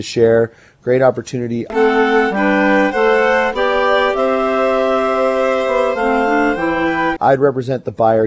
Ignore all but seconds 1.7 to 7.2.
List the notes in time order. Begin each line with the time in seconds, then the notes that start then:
1.70 A3 C4 A4 F#5
2.29 G3 D4 G5
2.36 B4
2.91 A3 A4 C5 F#5
3.52 B3 G4 D5 G5
4.14 C4 C5 E5
5.66 B3
5.94 A3 C4 F5
6.26 D4
6.55 E3 E4 G5
6.85 B4